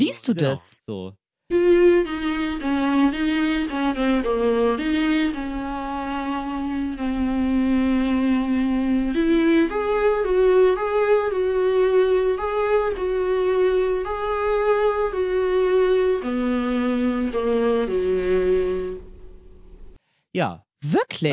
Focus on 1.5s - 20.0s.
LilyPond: \new Staff \with { instrumentName = "viola" } { \time 4/4 \tempo 4 = 110 f'4 dis'4 cis'4 dis'4 | cis'8 c'8 ais4 dis'4 cis'4~ | cis'2 c'2~ | c'2 e'4 gis'4 |
fis'4 gis'4 fis'2 | gis'4 fis'2 gis'4~ | gis'4 fis'2 b4~ | b4 ais4 fis2 | }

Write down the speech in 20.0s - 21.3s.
Ja. Wirklich?